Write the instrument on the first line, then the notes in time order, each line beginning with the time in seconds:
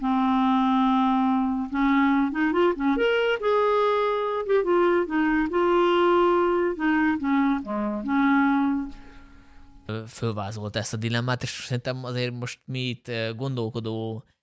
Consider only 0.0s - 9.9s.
clarinet
0.00 C4
1.70 C#4
2.31 D#4
2.52 F4
2.75 C#4
2.96 A#4
3.40 G#4
4.46 G4
4.63 F4
5.06 D#4
5.49 F4
6.75 D#4
7.18 C#4
7.62 G#3
8.03 C#4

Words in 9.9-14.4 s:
fölvázolt ezt a dilemmát, és szerintem azért most mi itt gondolkodó